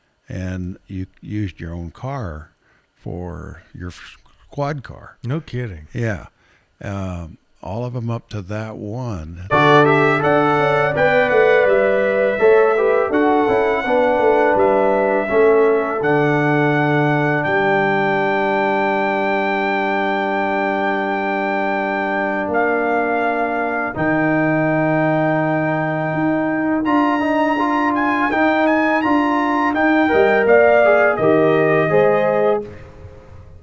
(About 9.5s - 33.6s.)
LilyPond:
<<
  \new Staff \with { instrumentName = "trumpet" } { \time 4/4 \tempo 4 = 83 d''8 e''8 fis''4 g''8 fis''8 e''4~ | e''4 fis''2 e''4~ | e''4 fis''2 g''4~ | g''1~ |
g''2 f''2 | g''1 | ais''4. gis''8 g''8 gis''8 ais''4 | g''4 f''4 dis''2 | }
  \new Staff \with { instrumentName = "horn" } { \time 4/4 a'4 d''2. | cis''8 b'8 a'4 b'2 | a'2. ais'4~ | ais'1~ |
ais'1~ | ais'1~ | ais'1~ | ais'8 dis''8 d''4 ais'4 c''4 | }
  \new Staff \with { instrumentName = "trombone" } { \time 4/4 fis'8 g'8 a'4 b'2 | a'8 g'8 fis'8 e'8 d'2 | cis'4 d'2.~ | d'1~ |
d'1 | dis'1 | f'8 dis'8 f'4 dis'4 f'4 | dis'8 ais'4 gis'8 g'4 gis'4 | }
  \new Staff \with { instrumentName = "tuba" } { \time 4/4 d4 d'8 cis'8 b8 a8 g4 | a4 d'8 cis'8 b8 a8 g4 | a4 d2 g4~ | g1~ |
g2 ais2 | dis2. dis'4 | d'2 dis'4 d'4 | dis'8 g8 ais4 dis4 gis4 | }
>>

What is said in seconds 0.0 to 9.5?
and you used your own car for your squad car. No kidding. Yeah. Um, all of them up to that one.